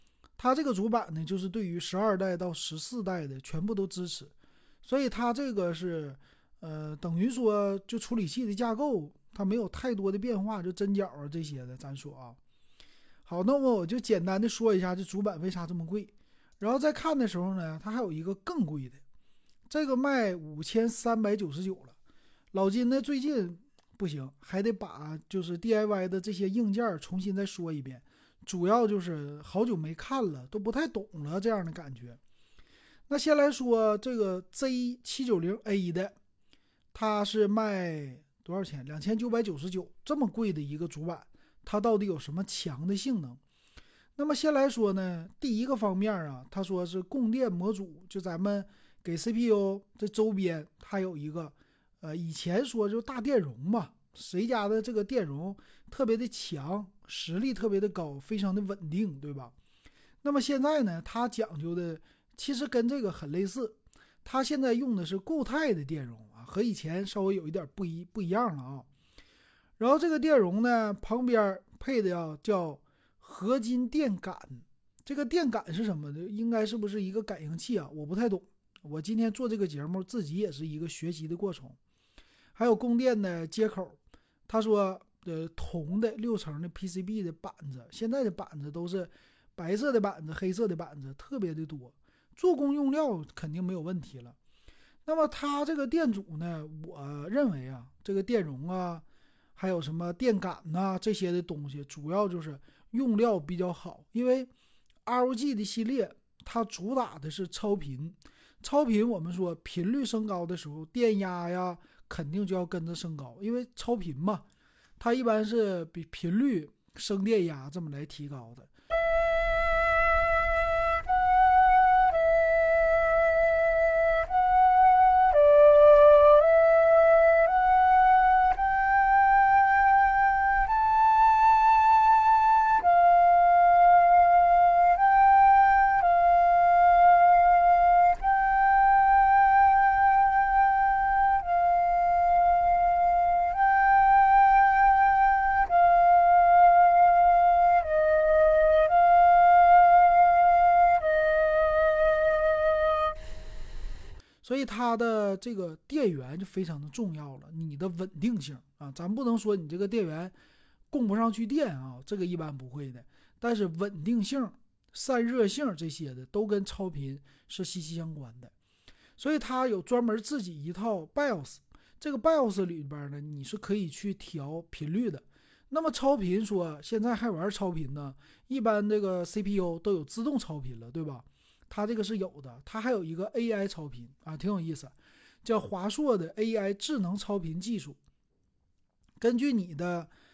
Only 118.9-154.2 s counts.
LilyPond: \new Staff \with { instrumentName = "flute" } { \time 4/4 \tempo 4 = 56 e''2 fis''4 e''4~ | e''4 fis''4 d''4 e''4 | fis''4 g''2 a''4~ | a''4 f''2 g''4 |
f''2 g''2~ | g''4 f''2 g''4~ | g''4 f''2 dis''4 | f''2 dis''2 | }